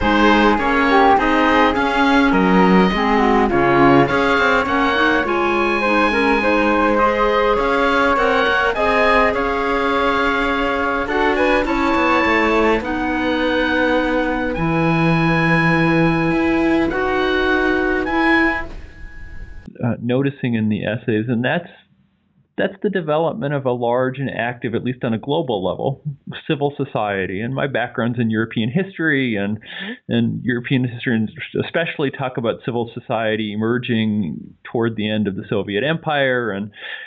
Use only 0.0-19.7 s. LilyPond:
<<
  \new Staff \with { instrumentName = "oboe" } { \time 4/4 \tempo 4 = 103 c''4 cis''4 dis''4 f''4 | dis''2 cis''4 f''4 | fis''4 gis''2. | dis''4 f''4 fis''4 gis''4 |
f''2. fis''8 gis''8 | a''2 fis''2~ | fis''4 gis''2.~ | gis''4 fis''2 gis''4 | }
  \new Staff \with { instrumentName = "flute" } { \time 4/4 gis'4. g'8 gis'2 | ais'4 gis'8 fis'8 f'4 cis''4~ | cis''2 c''8 ais'8 c''4~ | c''4 cis''2 dis''4 |
cis''2. a'8 b'8 | cis''2 b'2~ | b'1~ | b'1 | }
  \new Staff \with { instrumentName = "clarinet" } { \time 4/4 dis'4 cis'4 dis'4 cis'4~ | cis'4 c'4 cis'4 gis'4 | cis'8 dis'8 f'4 dis'8 cis'8 dis'4 | gis'2 ais'4 gis'4~ |
gis'2. fis'4 | e'2 dis'2~ | dis'4 e'2.~ | e'4 fis'2 e'4 | }
  \new Staff \with { instrumentName = "cello" } { \time 4/4 gis4 ais4 c'4 cis'4 | fis4 gis4 cis4 cis'8 c'8 | ais4 gis2.~ | gis4 cis'4 c'8 ais8 c'4 |
cis'2. d'4 | cis'8 b8 a4 b2~ | b4 e2. | e'4 dis'2 e'4 | }
>>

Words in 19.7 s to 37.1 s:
uh, noticing in the essays, and that's that's the development of a large and active, at least on a global level, civil society. And my background's in European history and and European historians especially talk about civil society emerging toward the end of the Soviet Empire and